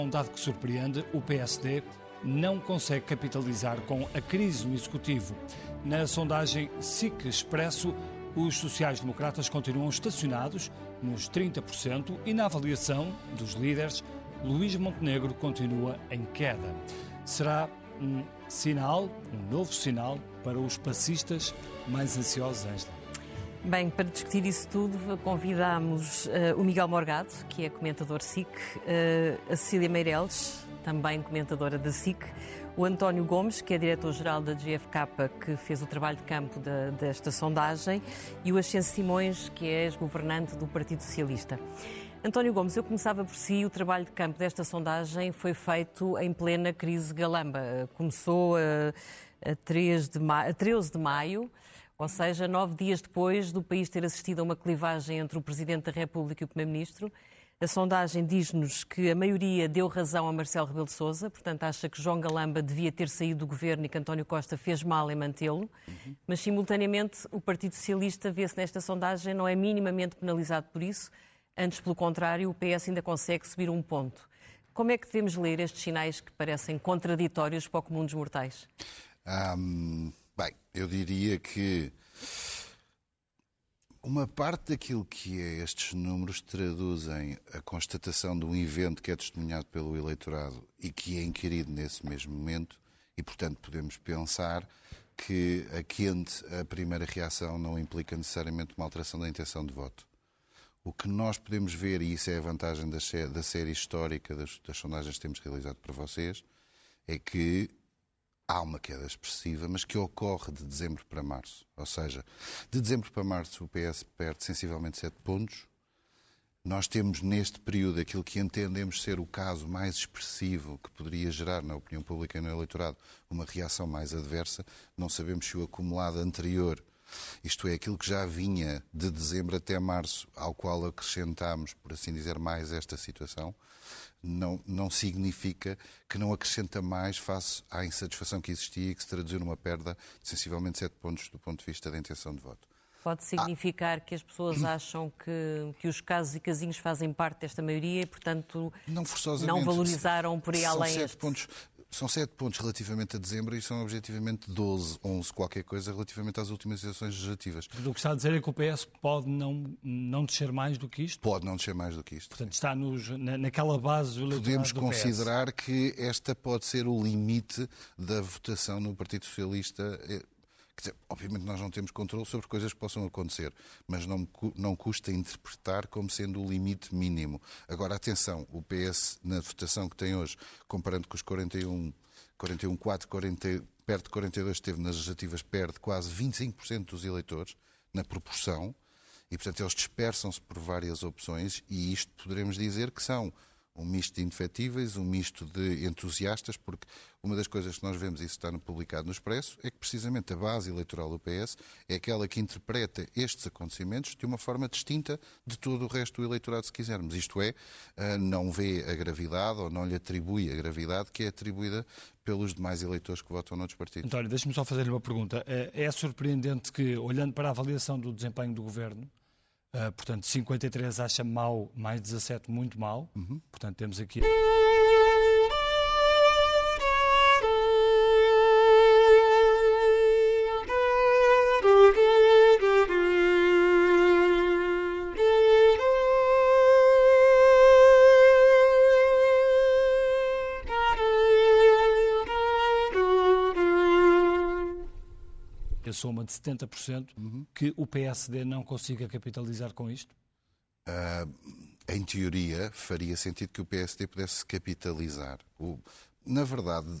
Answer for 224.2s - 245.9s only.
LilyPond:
\new Staff \with { instrumentName = "violin" } { \time 4/4 \tempo 4 = 93 a'2 d''2 | cis''4 a'2.~ | a'2 b'4. g'8 | a'4 g'8 f'2~ f'8~ |
f'4 a'4 c''2~ | c''1~ | c''4. ais'8 a'2 | ais'4 fis'4 f'2 | }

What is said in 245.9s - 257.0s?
a soma de 70% uhum. que o PSD não consiga capitalizar com isto? Uh, em teoria, faria sentido que o PSD pudesse capitalizar. O, na verdade,